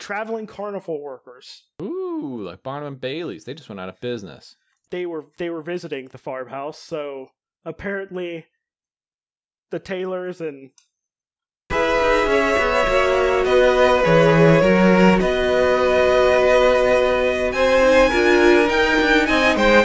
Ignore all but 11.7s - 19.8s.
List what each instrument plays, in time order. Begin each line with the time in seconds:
11.70 cello E4, viola G#4, violin B4 E5
12.02 cello D#4
12.26 cello C#4, violin C#5
12.57 cello B3
12.87 cello A#3, viola F#4
13.45 cello B3, violin B4 D#5
14.03 cello E3, viola G#4, violin C#5
14.61 cello F#3, viola F#4, violin A#4
15.20 cello B3, violin B4 D#5
17.52 cello C4, violin C5 G#5
17.81 viola D#4
18.09 cello D4, viola F4, violin A#4
18.65 viola D#4, cello D#4, violin G5
19.01 cello D4
19.25 cello C4, violin D#5 G#5
19.55 cello G#3, violin C5 G5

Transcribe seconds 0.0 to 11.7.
traveling carnival workers. Ooh, like Barnum and Bailey's. They just went out of business. they were they were visiting the farmhouse, so apparently the Taylors and